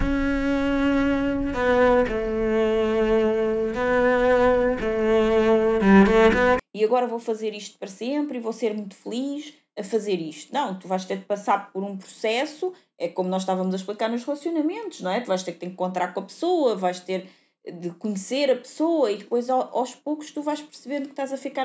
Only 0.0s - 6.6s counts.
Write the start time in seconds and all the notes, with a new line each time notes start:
0.00 C#4
1.54 B3
2.08 A3
3.74 B3
4.80 A3
5.81 G3
6.06 A3
6.33 B3